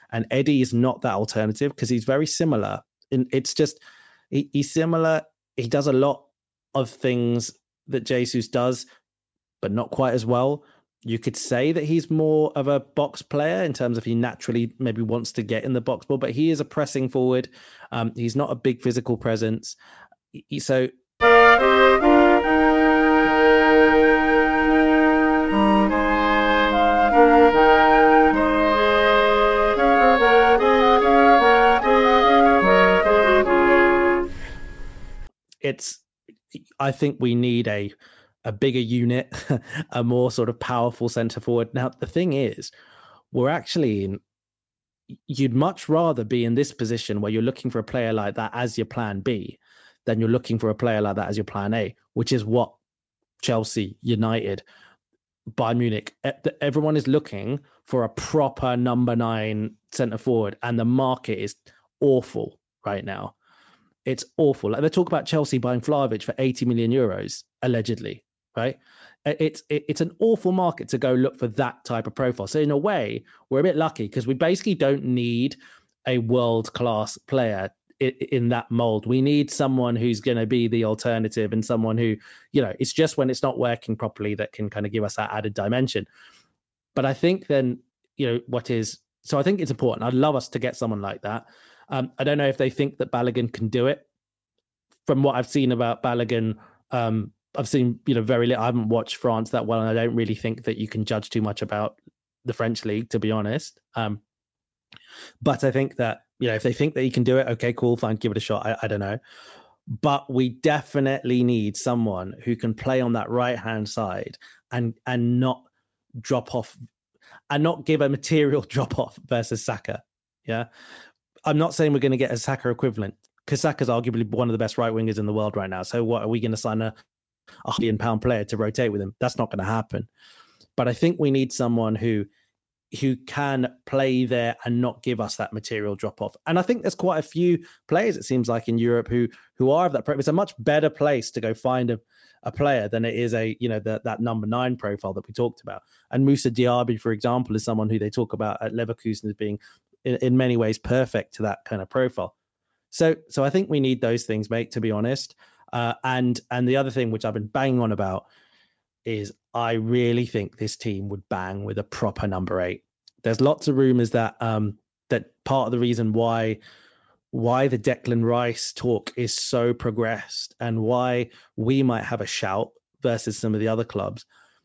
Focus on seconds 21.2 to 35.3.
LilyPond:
<<
  \new Staff \with { instrumentName = "flute" } { \time 4/4 \tempo 4 = 147 f''4 dis''4 f''4 g''4~ | g''1~ | g''2~ g''8 ais''4 gis''8~ | gis''4. f''2 g''8~ |
g''4. dis''2~ dis''8~ | dis''4 f''4 fis''4 gis''8 fis''8 | f''4 fis''4 gis''8 fis''8 f''4 | dis''2 cis''2 | }
  \new Staff \with { instrumentName = "oboe" } { \time 4/4 d''4 c''4 ais'2~ | ais'1~ | ais'2.~ ais'8 c''8~ | c''2~ c''8 ais'4.~ |
ais'4. c''2~ c''8~ | c''4 cis''2 dis''4 | cis''2 dis''4. cis''8~ | cis''4 c''4 gis'2 | }
  \new Staff \with { instrumentName = "clarinet" } { \time 4/4 ais'4 g'4 f'4 dis'4~ | dis'1~ | dis'1~ | dis'2~ dis'8 d'4 dis'8~ |
dis'2~ dis'8 gis'4.~ | gis'2 ais'4 gis'4~ | gis'4 ais'4 gis'2 | ais'4 gis'8 fis'8 f'2 | }
  \new Staff \with { instrumentName = "bassoon" } { \time 4/4 ais4 c'4 d'4 dis'4~ | dis'4 dis2.~ | dis8 dis'2 g4 gis8~ | gis2~ gis8 ais4 dis8~ |
dis4. gis2~ gis8~ | gis4 cis'8 c'8 ais4 c'4 | cis'4 ais4 c'4 cis'4 | fis4 gis4 cis2 | }
>>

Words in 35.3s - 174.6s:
it's I think we need a a bigger unit, a more sort of powerful center forward. Now the thing is, we're actually in you'd much rather be in this position where you're looking for a player like that as your plan B than you're looking for a player like that as your plan A, which is what Chelsea, United, Bayern Munich, everyone is looking for a proper number nine centre forward, and the market is awful. right now. It's awful. Like they talk about Chelsea buying Vlahovic for 80 million euros, allegedly, right? It's it's an awful market to go look for that type of profile. So in a way, we're a bit lucky because we basically don't need a world class player in that mold. We need someone who's going to be the alternative and someone who, you know, it's just when it's not working properly that can kind of give us that added dimension. But I think then, you know, what is so I think it's important. I'd love us to get someone like that. Um, I don't know if they think that Balogun can do it. From what I've seen about Balogun, um, I've seen you know very little. I haven't watched France that well, and I don't really think that you can judge too much about the French league, to be honest. Um, but I think that you know if they think that he can do it, okay, cool, fine, give it a shot. I, I don't know, but we definitely need someone who can play on that right hand side and and not drop off and not give a material drop off versus Saka. Yeah, I'm not saying we're going to get a Saka equivalent because Saka's arguably one of the best right wingers in the world right now. So what are we going to sign a, a million pound player to rotate with him? That's not going to happen. But I think we need someone who who can play there and not give us that material drop off. And I think there's quite a few players it seems like in Europe who who are of that. profile. It's a much better place to go find a, a player than it is a you know the, that number nine profile that we talked about. And Moussa Diaby, for example, is someone who they talk about at Leverkusen as being in, in many ways perfect to that kind of profile. So so I think we need those things, mate. To be honest, uh, and and the other thing which I've been banging on about is I really think this team would bang with a proper number eight. There's lots of rumors that um, that part of the reason why why the Declan Rice talk is so progressed and why we might have a shout versus some of the other clubs